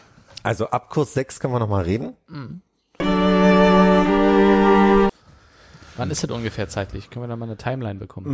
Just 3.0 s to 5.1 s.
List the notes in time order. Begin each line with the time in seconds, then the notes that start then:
3.00 F#3 D4 A4 D5
4.06 G3 G4 A#4